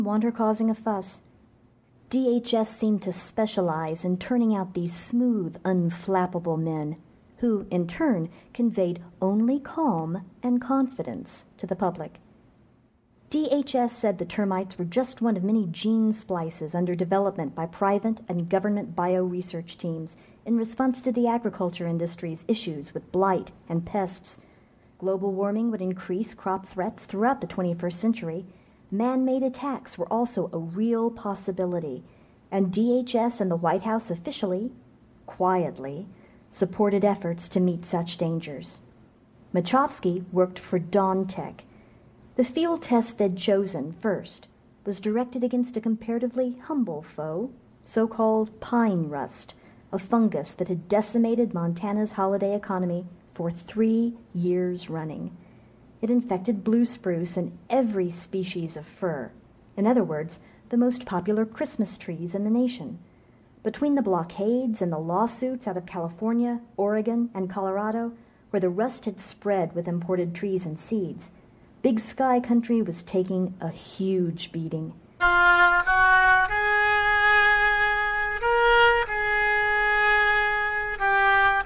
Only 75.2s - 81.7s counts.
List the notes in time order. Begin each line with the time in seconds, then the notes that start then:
75.20 F4
75.85 F#4
76.48 G#4
78.41 A#4
79.07 G#4
80.98 G4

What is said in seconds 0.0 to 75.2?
want her causing a fuss. DHS seemed to specialize in turning out these smooth, unflappable men, who, in turn, conveyed only calm and confidence to the public. DHS said the termites were just one of many gene splices under development by private and government bioresearch teams in response to the agriculture industry's issues with blight and pests. Global warming would increase crop threats throughout the 21st century. Man made attacks were also a real possibility, and DHS and the White House officially, quietly, supported efforts to meet such dangers. Machowski worked for DawnTech the field test they'd chosen first was directed against a comparatively humble foe, so called pine rust, a fungus that had decimated Montana's holiday economy for three years running. It infected blue spruce and every species of fir. In other words, the most popular Christmas trees in the nation. Between the blockades and the lawsuits out of California, Oregon, and Colorado, where the rust had spread with imported trees and seeds, Big Sky Country was taking a huge beating.